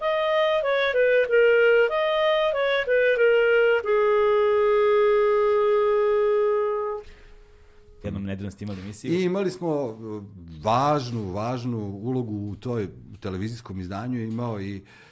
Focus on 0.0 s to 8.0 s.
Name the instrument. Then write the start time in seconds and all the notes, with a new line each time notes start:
clarinet
0.00 D#5
0.63 C#5
0.93 B4
1.28 A#4
1.89 D#5
2.53 C#5
2.86 B4
3.17 A#4
3.84 G#4